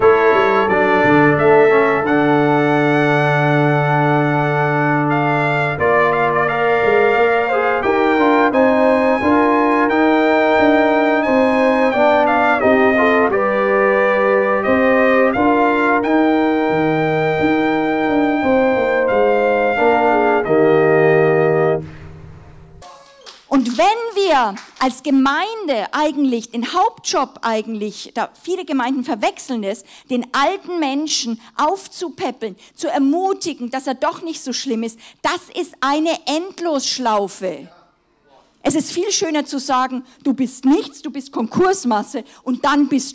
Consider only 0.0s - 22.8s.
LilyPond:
<<
  \new Staff \with { instrumentName = "trumpet" } { \time 4/4 \tempo 4 = 88 cis''4 d''4 e''4 fis''4~ | fis''2.~ fis''8 f''8~ | f''8 d''8 f''16 d''16 f''2 g''8~ | g''8 gis''2 g''4.~ |
g''8 gis''4 g''8 f''8 dis''4 d''8~ | d''4. dis''4 f''4 g''8~ | g''1 | f''2 dis''2 | }
  \new Staff \with { instrumentName = "horn" } { \time 4/4 a'1~ | a'1~ | a'8 d''2~ d''8 c''8 ais'8~ | ais'8 c''4 ais'2~ ais'8~ |
ais'8 c''4 d''4 g'8 a'8 b'8~ | b'4. c''4 ais'4.~ | ais'2. c''4~ | c''4 ais'8 gis'8 g'2 | }
  \new Staff \with { instrumentName = "trombone" } { \time 4/4 e'4 d'4. cis'8 d'4~ | d'1~ | d'8 f'4 ais'4. gis'8 g'8 | f'8 dis'4 f'4 dis'4.~ |
dis'4. d'4 dis'8 f'8 g'8~ | g'2~ g'8 f'4 dis'8~ | dis'1~ | dis'4 d'4 ais2 | }
  \new Staff \with { instrumentName = "tuba" } { \time 4/4 a8 g8 fis8 d8 a4 d4~ | d1~ | d8 ais4. gis8 ais4 dis'8 | d'8 c'4 d'4 dis'4 d'8~ |
d'8 c'4 b4 c'4 g8~ | g4. c'4 d'4 dis'8~ | dis'8 dis4 dis'4 d'8 c'8 ais8 | gis4 ais4 dis2 | }
>>